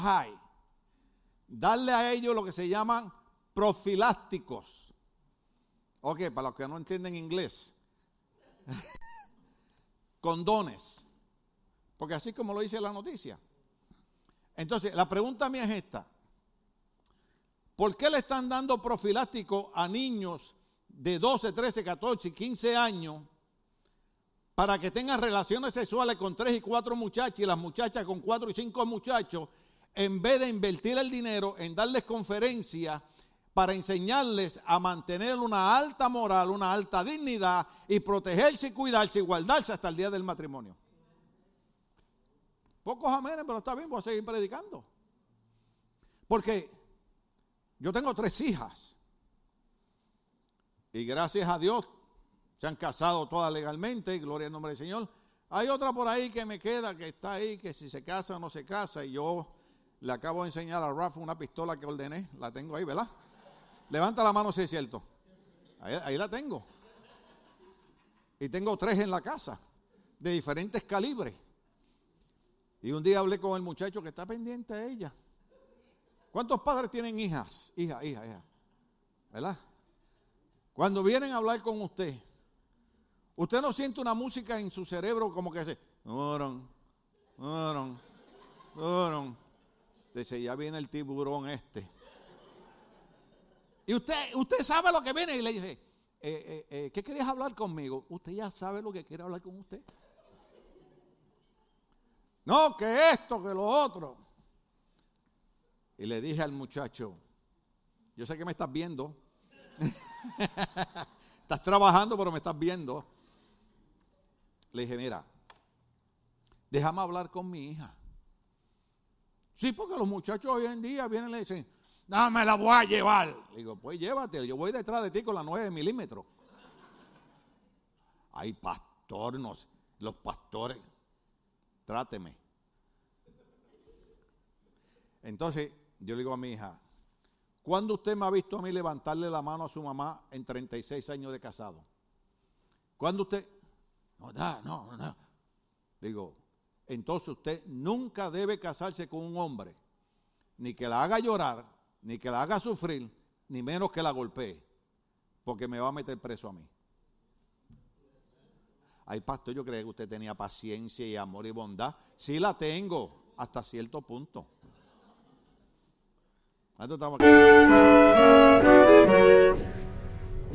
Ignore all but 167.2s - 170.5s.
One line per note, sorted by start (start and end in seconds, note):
167.20 168.14 D4
167.20 167.68 D4
167.20 167.67 A4
167.20 167.67 F#5
167.67 168.14 G#3
167.67 168.14 B4
167.67 168.62 E5
168.14 168.60 A#3
168.14 168.60 C#4
168.14 168.62 C#5
168.60 169.04 B3
168.60 168.83 D4
168.60 168.86 F#4
168.60 169.08 D5
168.83 169.06 E4
168.83 169.07 G#4
169.04 169.51 F#3
169.04 169.54 F#4
169.04 169.54 A#4
169.04 169.54 C#5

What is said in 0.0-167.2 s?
high, darle a ellos lo que se llaman profilácticos. Ok, para los que no entienden inglés. Condones. Porque así como lo dice la noticia. Entonces, la pregunta mía es esta. ¿Por qué le están dando profiláctico a niños de 12, 13, 14 y 15 años para que tengan relaciones sexuales con tres y cuatro muchachas y las muchachas con cuatro y cinco muchachos, en vez de invertir el dinero en darles conferencias para enseñarles a mantener una alta moral, una alta dignidad y protegerse y cuidarse y guardarse hasta el día del matrimonio. Pocos amenes, pero está bien, voy a seguir predicando. Porque yo tengo tres hijas. Y gracias a Dios se han casado todas legalmente, gloria al nombre del Señor. Hay otra por ahí que me queda, que está ahí, que si se casa o no se casa, y yo le acabo de enseñar a Rafa una pistola que ordené, la tengo ahí, ¿verdad? Levanta la mano si es cierto. Ahí, ahí la tengo. Y tengo tres en la casa, de diferentes calibres. Y un día hablé con el muchacho que está pendiente a ella. ¿Cuántos padres tienen hijas? Hija, hija, hija. ¿Verdad? Cuando vienen a hablar con usted, Usted no siente una música en su cerebro como que hace, oron, oron, oron. Dice, ya viene el tiburón este. Y usted, usted sabe lo que viene y le dice, eh, eh, eh, ¿qué querías hablar conmigo? Usted ya sabe lo que quiere hablar con usted. No, que esto, que lo otro. Y le dije al muchacho, yo sé que me estás viendo. estás trabajando, pero me estás viendo. Le dije, mira, déjame hablar con mi hija. Sí, porque los muchachos hoy en día vienen y le dicen, no me la voy a llevar. Le digo, pues llévate, yo voy detrás de ti con la 9 milímetros. Hay pastores, los pastores, tráteme. Entonces, yo le digo a mi hija, ¿cuándo usted me ha visto a mí levantarle la mano a su mamá en 36 años de casado? ¿Cuándo usted, no, no, no. Digo, entonces usted nunca debe casarse con un hombre, ni que la haga llorar, ni que la haga sufrir, ni menos que la golpee, porque me va a meter preso a mí. Ay, pastor, yo creía que usted tenía paciencia y amor y bondad. Sí la tengo, hasta cierto punto. estamos